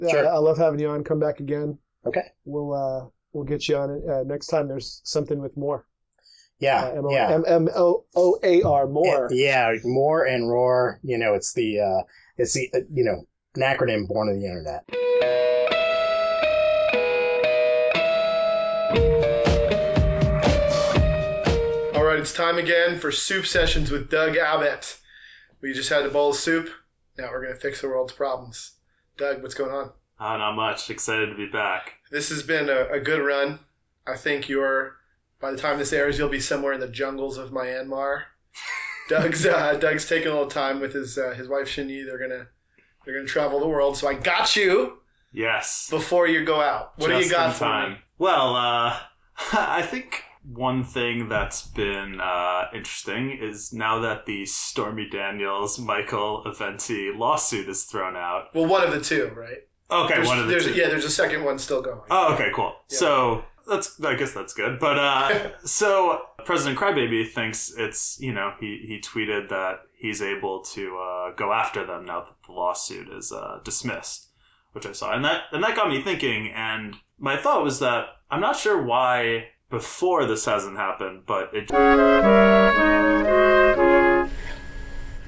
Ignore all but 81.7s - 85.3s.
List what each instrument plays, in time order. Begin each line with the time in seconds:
81.70 bassoon C#4, clarinet G#4, oboe C#5, flute F#5
81.96 oboe C5, flute E5
82.21 bassoon G3, clarinet A#4, oboe C#5
82.71 bassoon G#3, clarinet D#4, flute D#5
82.99 flute C#5
83.22 clarinet F#4, oboe C5, flute D#5
83.74 bassoon C#3, clarinet F4, oboe G#4, flute C#5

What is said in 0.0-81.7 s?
Sure. I, I love having you on. Come back again. okay. We'll uh, we'll get you on it uh, next time. There's something with more. Yeah. Uh, M O- yeah. M M O O A R more. Yeah, more and roar. You know, it's the uh, it's the uh, you know an acronym born of the internet. All right, it's time again for soup sessions with Doug Abbott. We just had a bowl of soup. Now we're gonna fix the world's problems. Doug, what's going on? Uh, not much. Excited to be back. This has been a, a good run. I think you're. By the time this airs, you'll be somewhere in the jungles of Myanmar. Doug's uh, Doug's taking a little time with his uh, his wife Shani. They're gonna they're gonna travel the world. So I got you Yes. before you go out. What do you got for me? Well, uh, I think one thing that's been uh, interesting is now that the Stormy Daniels Michael Avenatti lawsuit is thrown out. Well, one of the two, right? Okay, There's, one of the two. yeah, there's a second one still going. Oh, okay, cool. Yeah. So that's I guess that's good. But uh, so President Crybaby thinks it's you know he he tweeted that he's able to uh, go after them now that the lawsuit is uh, dismissed, which I saw, and that and that got me thinking. And my thought was that I'm not sure why before this hasn't happened, but it